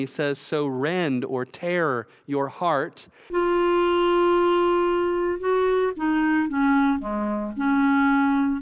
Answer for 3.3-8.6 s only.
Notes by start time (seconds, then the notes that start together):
3.30 F4
5.39 F#4
5.96 D#4
6.48 C#4
6.98 G#3
7.56 C#4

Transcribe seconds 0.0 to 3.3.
He says, So rend or tear your heart